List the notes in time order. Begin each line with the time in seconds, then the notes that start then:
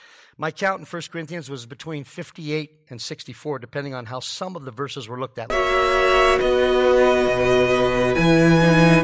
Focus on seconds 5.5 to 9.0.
5.50 A#3 F#4 C#5 E5
6.39 B3 B4 D#5
7.27 B2
8.14 E3 E4 G#5
8.61 D#4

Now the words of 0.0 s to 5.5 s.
My count in 1 Corinthians was between 58 and 64, depending on how some of the verses were looked at.